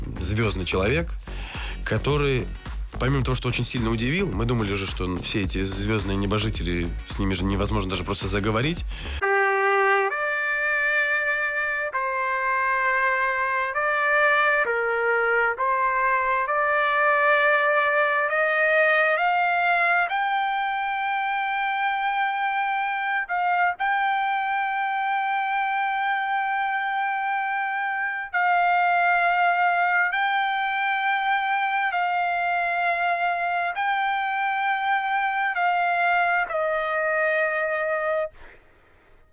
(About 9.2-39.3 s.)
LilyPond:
\new Staff \with { instrumentName = "trumpet" } { \time 4/4 \tempo 4 = 66 g'4 d''2 c''4~ | c''4 d''4 ais'4 c''4 | d''2 dis''4 f''4 | g''2.~ g''8 f''8 |
g''1~ | g''4 f''2 g''4~ | g''4 f''2 g''4~ | g''4 f''4 dis''2 | }